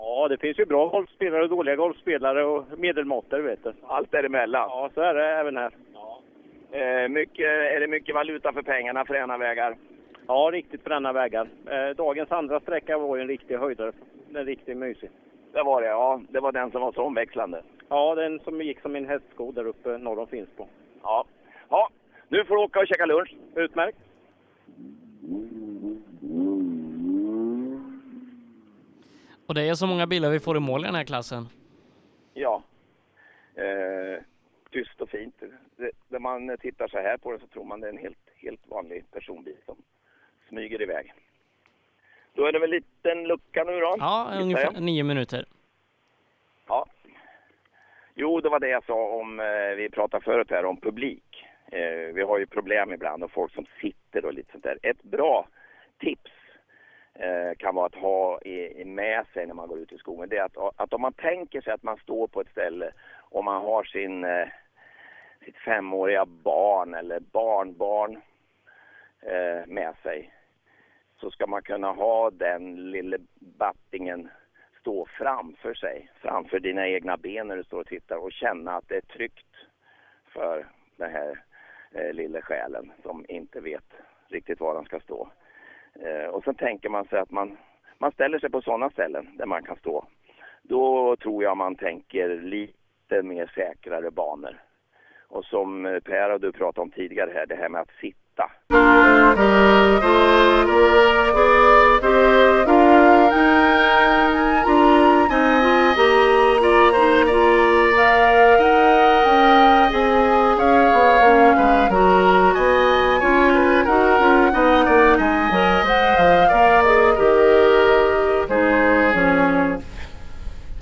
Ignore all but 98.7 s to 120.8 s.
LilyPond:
<<
  \new Staff \with { instrumentName = "flute" } { \time 4/4 \tempo 4 = 91 ais'8 c''8 dis''2 d''4~ | d''4 dis''4 f''4 g''4~ | g''8 gis''8 ais''4 gis''4 ais''4~ | ais''2 f''4 fis''4 |
g''4 gis''4 f''2 | ais''4 gis''2 fis''4~ | fis''4 gis''4 fis''8 f''4 dis''8~ | dis''2 c''4 cis''4 | }
  \new Staff \with { instrumentName = "oboe" } { \time 4/4 f'4 ais'4 c''4 ais'4 | d''4 c''4 ais'2~ | ais'2 dis''2 | d''8 c''8 d''2 dis''4~ |
dis''2 cis''4. b'8 | ais'4 dis''4 cis''8 b'8 ais'4 | dis''8 d''8 dis''2 d''4 | ais'2 gis'2 | }
  \new Staff \with { instrumentName = "clarinet" } { \time 4/4 d'4 g'4 f'4. ais'8 | gis'4 g'4 f'4 dis'4~ | dis'4 f'4 dis'8 f'8 g'4 | f'8 dis'8 f'4 ais'2~ |
ais'4 gis'2 cis'4 | fis'2 f'4 fis'8 f'8 | dis'4. ais'8 c''4 ais'8 gis'8 | g'2 dis'4 cis'4 | }
  \new Staff \with { instrumentName = "bassoon" } { \time 4/4 ais8 a8 g4 a4 ais4 | b4 c'4 d'4 dis'4~ | dis'4 d'4 c'4 ais4~ | ais2. dis'4 |
cis'4 c'4 cis'8 b8 ais8 gis8 | fis4 b4 cis'4 dis'8 cis'8 | b8 ais8 gis8 fis8 gis8 f8 ais4 | dis2 gis4 f4 | }
>>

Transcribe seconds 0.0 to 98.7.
Ja, det finns ju bra golfspelare och dåliga golfspelare och medelmåttare vet du. Allt däremellan. Ja, så är det även här. Ja. Eh, mycket, är det mycket valuta för pengarna för ena vägar? Ja, riktigt bränna vägar. Eh, dagens andra sträcka var ju en riktig höjdare. En riktigt mysig. Det var det, ja. Det var den som var så omväxlande. Ja, den som gick som en hästsko där uppe norr om Finspång. Ja. Ja, nu får du åka och käka lunch. Utmärkt. Och det är så många bilar vi får i mål i den här klassen. Ja. Eh, tyst och fint. Det, när man tittar så här på det så tror man det är en helt, helt vanlig personbil som smyger iväg. Då är det väl en liten lucka nu då? Ja, ungefär nio minuter. Ja. Jo, det var det jag sa om, eh, vi pratade förut här om publik. Eh, vi har ju problem ibland och folk som sitter och lite sånt där. Ett bra tips eh, kan vara att ha med sig när man går ut i skogen. Det är att, att om man tänker sig att man står på ett ställe och man har sin, sitt femåriga barn eller barnbarn med sig så ska man kunna ha den lille battingen stå framför sig, framför dina egna ben när du står och tittar och känna att det är tryggt för den här eh, lilla själen som inte vet riktigt var den ska stå. Eh, och sen tänker man sig att man, man ställer sig på sådana ställen där man kan stå. Då tror jag man tänker lite mer säkrare banor. Och som eh, Per och du pratade om tidigare här, det här med att sitta.